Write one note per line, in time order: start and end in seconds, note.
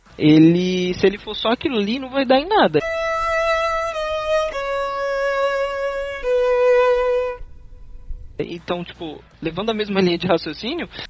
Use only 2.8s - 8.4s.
2.80 3.93 E5
3.93 4.51 D#5
4.52 6.22 C#5
6.22 7.38 B4